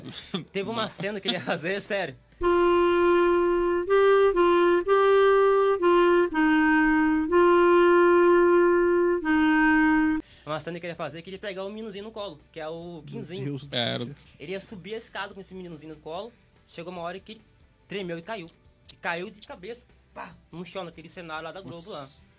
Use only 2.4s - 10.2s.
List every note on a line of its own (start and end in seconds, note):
2.41 3.87 F4
3.87 4.33 G4
4.33 4.82 F4
4.85 5.79 G4
5.79 6.28 F4
6.31 7.28 D#4
7.28 9.21 F4
9.21 10.19 D#4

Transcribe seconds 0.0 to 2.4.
Teve uma cena que ele ia fazer, sério.